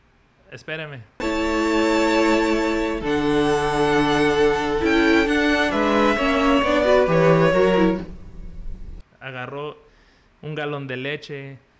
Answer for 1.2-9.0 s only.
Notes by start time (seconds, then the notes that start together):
1.20 A3 E4 C#5 A5
3.00 D3 D4 A4
3.06 F#5
4.80 C#4 E4 G5
5.26 D4 F#5
5.71 G#3 B4 E5
6.16 A#3 C#4 C#5
6.62 B3 D4 D5
6.84 F#4 B4
7.06 E3 G4 C#5
7.52 F#3 F#4 A#4
7.76 E4